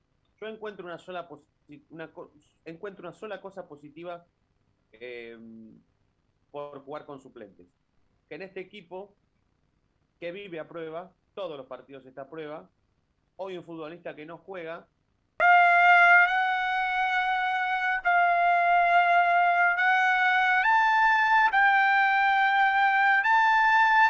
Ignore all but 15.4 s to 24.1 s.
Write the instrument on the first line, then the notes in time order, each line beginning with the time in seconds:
trumpet
15.40 F5
16.27 F#5
18.04 F5
19.77 F#5
20.63 A5
21.52 G5
23.24 A5